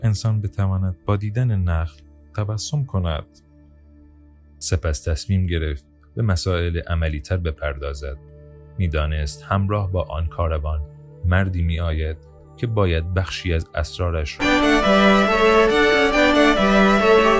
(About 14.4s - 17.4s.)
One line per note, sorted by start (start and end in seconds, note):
14.40 14.61 B3
14.40 14.82 D4
14.40 15.28 D5
14.40 14.62 G5
14.61 14.83 A3
14.61 14.82 F#5
14.82 15.26 G3
14.82 15.25 B4
14.82 15.68 E5
15.26 15.69 A3
15.26 16.13 A4
15.26 15.69 C#5
15.69 15.92 D4
15.69 16.99 D5
15.69 16.12 F#5
15.93 16.14 C#4
16.12 16.34 B3
16.12 16.56 D4
16.12 16.34 G5
16.34 16.56 A3
16.34 16.55 F#5
16.55 17.00 G3
16.55 16.99 B4
16.55 17.40 E5
16.99 17.40 A3
16.99 17.21 A4
16.99 17.40 C#5
17.23 17.40 G4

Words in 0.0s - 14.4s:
انسان بتواند با دیدن نخل تبسم کند. سپس تصمیم گرفت به مسائل عملی تر بپردازد. می‌دانست همراه با آن کاروان مردی می آید که باید بخشی از اسرارش